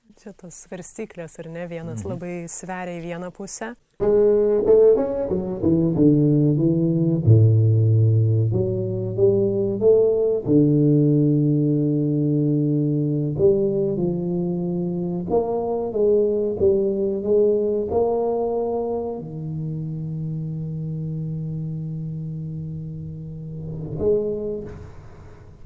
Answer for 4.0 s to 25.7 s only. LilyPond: \new Staff \with { instrumentName = "tuba" } { \time 4/4 \tempo 4 = 93 gis4 a8 cis'8 fis8 e8 d4 | e4 a,2 fis4 | g4 a4 d2~ | d2~ d8 g4 f8~ |
f4. ais4 gis4 g8~ | g8 gis4 ais2 dis8~ | dis1~ | dis2. gis4 | }